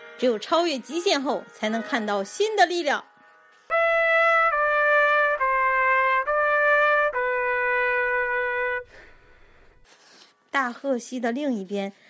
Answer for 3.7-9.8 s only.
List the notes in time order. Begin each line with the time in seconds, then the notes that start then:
3.70 E5
4.51 D5
5.39 C5
6.26 D5
7.13 B4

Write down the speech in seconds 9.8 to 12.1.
大贺西的另一边，